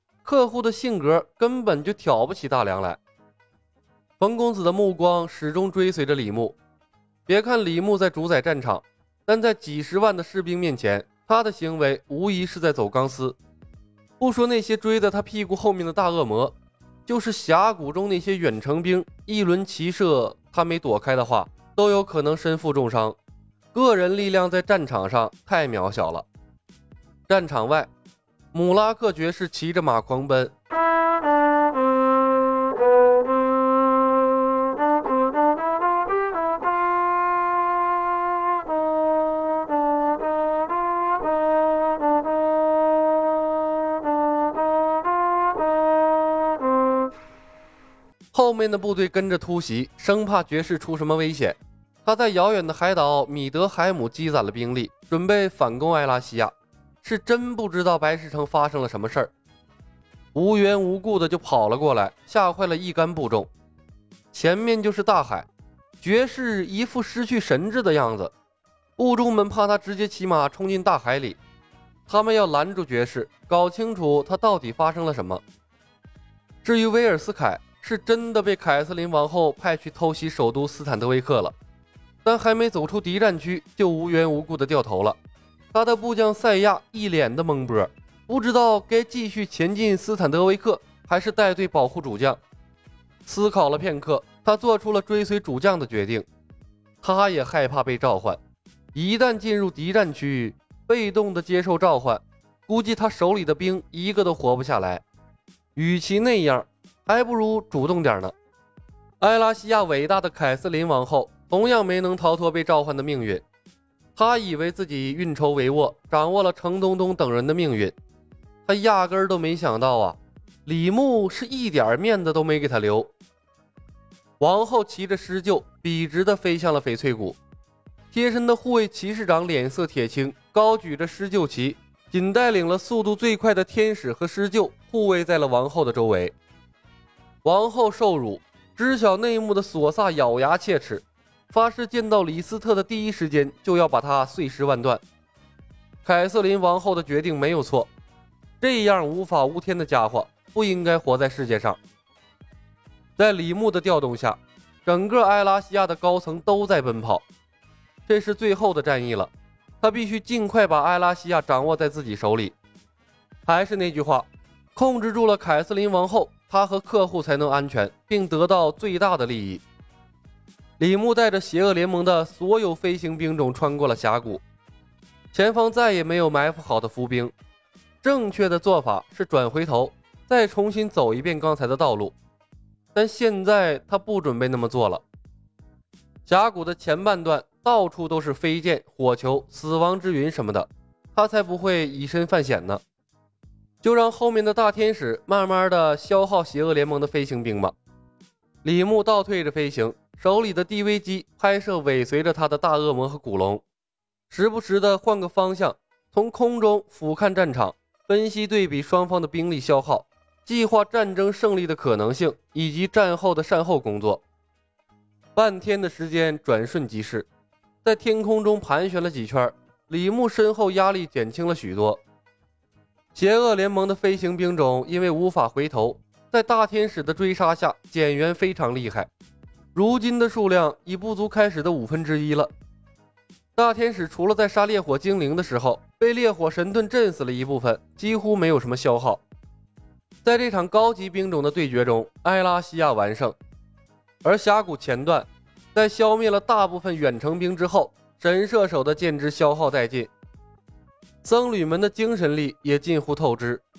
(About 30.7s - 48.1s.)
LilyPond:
\new Staff \with { instrumentName = "trombone" } { \time 4/4 \tempo 4 = 117 e'4 d'4 c'2 | b4 c'2. | d'8 c'8 d'8 e'8 f'8 g'8 e'8 f'8~ | f'2.~ f'8 dis'8~ |
dis'4. d'4 dis'4 f'8~ | f'8 dis'4. d'8 dis'4.~ | dis'2 d'4 dis'4 | f'4 dis'2 c'4 | }